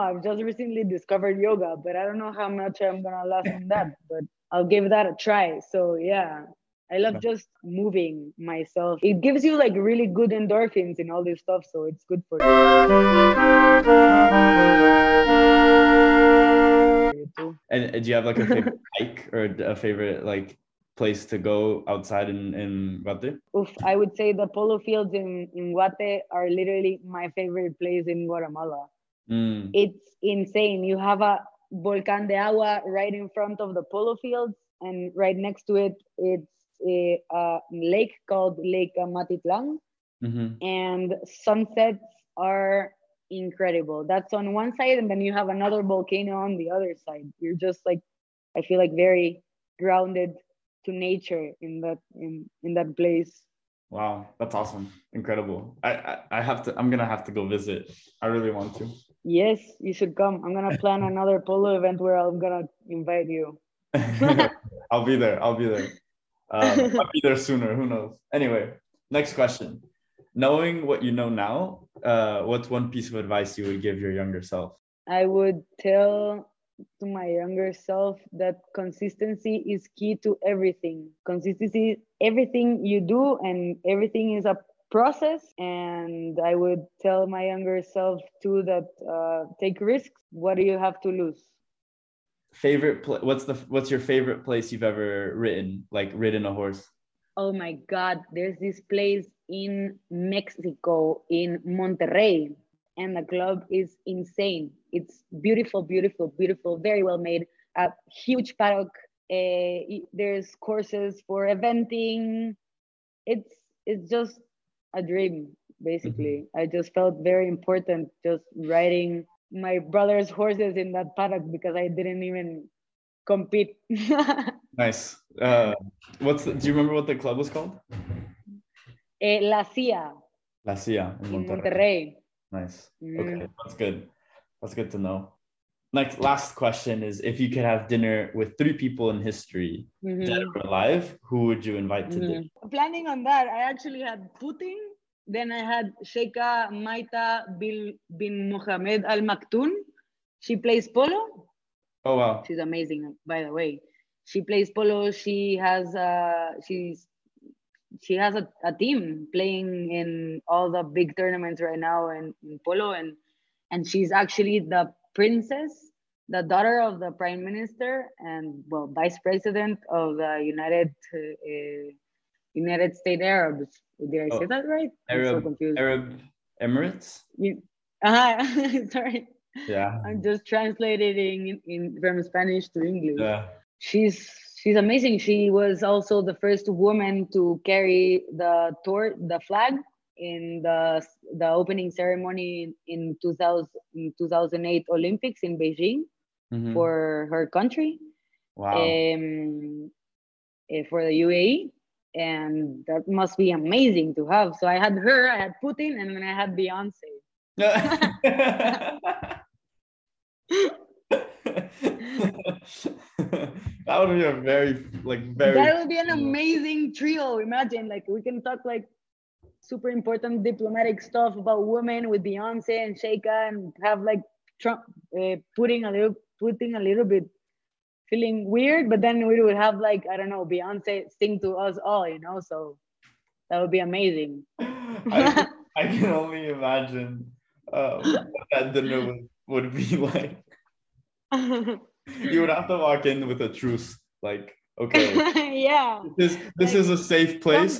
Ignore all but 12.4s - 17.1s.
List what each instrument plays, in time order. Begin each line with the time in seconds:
12.40 bassoon C4, clarinet G4, oboe C5, flute E5
12.64 flute F5
12.87 bassoon G3, oboe B4, flute D5
13.09 clarinet F4
13.33 bassoon C4, clarinet D#4, oboe G4, flute C5
13.83 bassoon A#3, clarinet D4, oboe A#4, flute F5
14.08 bassoon G#3
14.29 bassoon G3, clarinet D#4, flute G5
14.54 bassoon F3
14.77 bassoon D#3
15.24 bassoon A#3, clarinet D4, flute F5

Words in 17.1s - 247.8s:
you too. And, do you have like a favorite hike or a favorite like place to go outside in in Guate? Oof, I would say the polo fields in in Guate are literally my favorite place in Guatemala. Mm. It's insane. You have a volcán de agua right in front of the polo fields, and right next to it, it's a, a lake called Lake Amatitlán, mm-hmm. and sunsets are incredible. That's on one side, and then you have another volcano on the other side. You're just like, I feel like very grounded to nature in that in in that place. Wow, that's awesome, incredible. I, I I have to. I'm gonna have to go visit. I really want to. Yes, you should come. I'm gonna plan another polo event where I'm gonna invite you. I'll be there. I'll be there. Um, I'll be there sooner. Who knows? Anyway, next question. Knowing what you know now, uh, what's one piece of advice you would give your younger self? I would tell to my younger self that consistency is key to everything. Consistency, everything you do, and everything is a process. And I would tell my younger self too that uh, take risks. What do you have to lose? Favorite pl- what's the what's your favorite place you've ever ridden like ridden a horse? Oh my god there's this place in mexico in monterrey and the club is insane. It's beautiful beautiful beautiful very well made a huge paddock uh, there's courses for eventing. It's it's just a dream basically. Mm-hmm. i just felt very important just riding my brother's horses in that paddock because I didn't even compete. nice. Uh, what's the, do you remember what the club was called? Eh, La Cia. La Cia in Monterrey. In Monterrey. Nice. Mm. Okay, that's good. That's good to know. Next, last question is: If you could have dinner with three people in history, mm-hmm. dead or alive, who would you invite to mm-hmm. dinner? Planning on that, I actually had Putin then I had Sheikha Maitha Bil, bin Mohammed Al Maktoum. She plays polo. Oh wow. She's amazing, by the way. She plays polo. She has uh she's she has a, a team playing in all the big tournaments right now in, in polo and and she's actually the princess the daughter of the prime minister and well vice president of the united uh, United States Arabs. Did I oh, say that right? Arab, so Arab Emirates. You, uh, sorry. Yeah. I'm just translating in, in from Spanish to English. Yeah. She's she's amazing. She was also the first woman to carry the tour the flag in the the opening ceremony in 2000 in 2008 Olympics in Beijing mm-hmm. for her country. Wow. Um, eh, for the UAE, and that must be amazing to have. So I had her, I had Putin, and then I had Beyonce. that would be a very like very that would be an amazing trio imagine like we can talk like super important diplomatic stuff about women with beyonce and sheikha and have like trump uh, putting a little putting a little bit feeling weird but then we would have like i don't know beyonce sing to us all you know so that would be amazing I, I can only imagine um, what that dinner would, would be like you would have to walk in with a truce, like, okay, yeah, this this like, is a safe place.